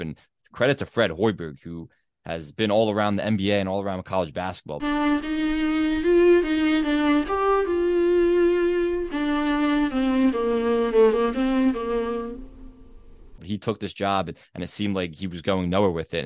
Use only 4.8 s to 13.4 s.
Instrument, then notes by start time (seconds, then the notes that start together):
viola
4.80 D4
5.22 D#4
6.03 F4
6.43 D#4
6.83 D4
7.28 G4
7.66 F4
9.11 D4
9.90 C4
10.33 A#3
10.93 A3
11.12 A#3
11.34 C4
11.74 A#3